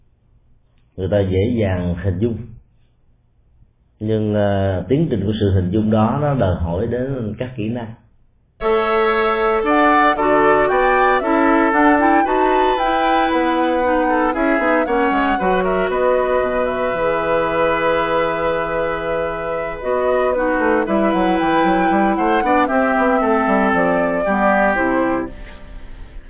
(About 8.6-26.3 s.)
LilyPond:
<<
  \new Staff \with { instrumentName = "flute" } { \time 4/4 \tempo 4 = 115 e''2 fis''4 d''4 | g''4 e''4 fis''8 g''8 a''4 | g''4 fis''2 e''4 | fis''4. e''8 dis''4. e''8~ |
e''1~ | e''4. dis''4 b'4 e''8 | fis''8 g''4. fis''4 e''4~ | e''4 d''2 c''4 | }
  \new Staff \with { instrumentName = "oboe" } { \time 4/4 cis''2 d''4 a'4 | d''4 a'2 b'4~ | b'2~ b'8 a'8 gis'4 | cis''4 b'8 ais'8 b'2~ |
b'1~ | b'2~ b'8 fis'4 b'8~ | b'2 c''8 d''8 g'4 | a'2 g'2 | }
  \new Staff \with { instrumentName = "clarinet" } { \time 4/4 a'2. fis'4~ | fis'4 e'4 d'8 e'8 fis'4 | e'2 dis'4 e'8 dis'8 | cis'4 fis'2. |
gis'1~ | gis'4. fis'4 dis'4 e'8~ | e'2~ e'8 d'8 c'4~ | c'2 b4 e'4 | }
  \new Staff \with { instrumentName = "bassoon" } { \time 4/4 a2 d'4 d4 | b4 cis'4 d'4 dis'4 | e'4 b2 cis'8 b8 | ais8 gis8 fis4 b4 b,4 |
e1~ | e4. b4. a8 g8 | fis8 e8 fis8 g8 a8 b8 c'8 b8 | a8 g8 f4 g4 c4 | }
>>